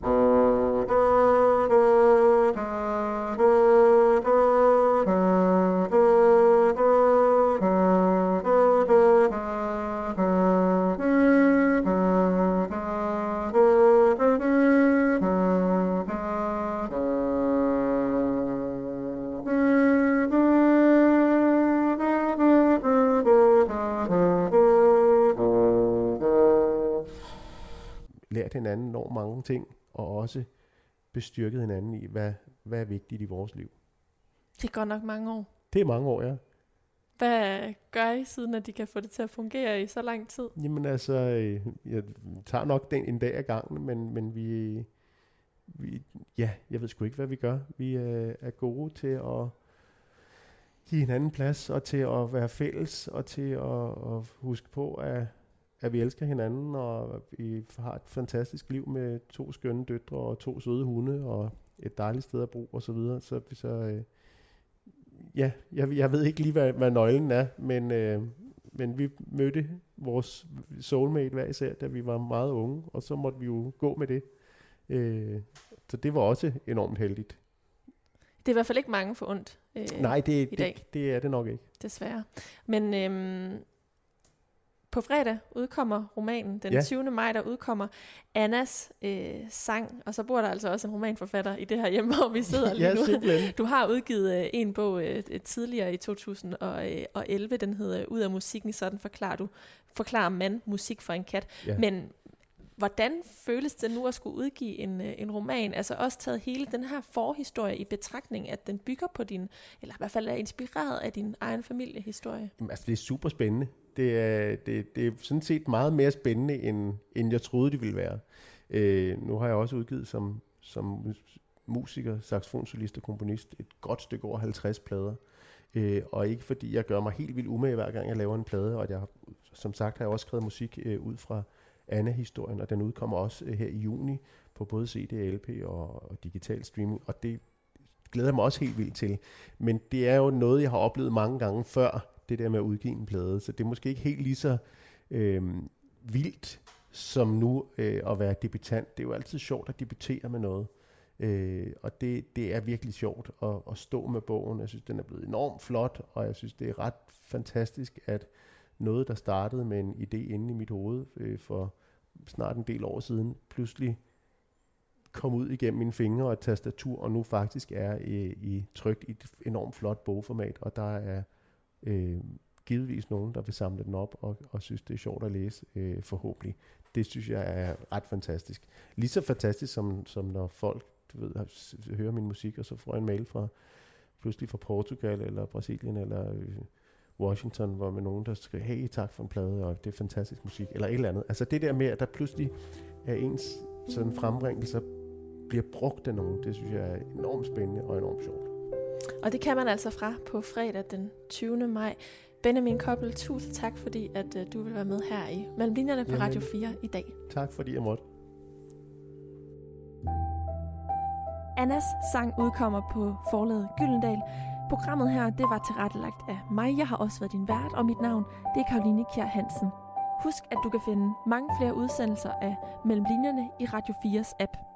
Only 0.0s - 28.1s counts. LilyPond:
\new Staff \with { instrumentName = "bassoon" } { \time 4/4 \tempo 4 = 71 b,4 b4 ais4 gis4 | ais4 b4 fis4 ais4 | b4 fis4 b8 ais8 gis4 | fis4 cis'4 fis4 gis4 |
ais8. c'16 cis'4 fis4 gis4 | cis2. cis'4 | d'2 dis'8 d'8 c'8 ais8 | gis8 f8 ais4 ais,4 dis4 | }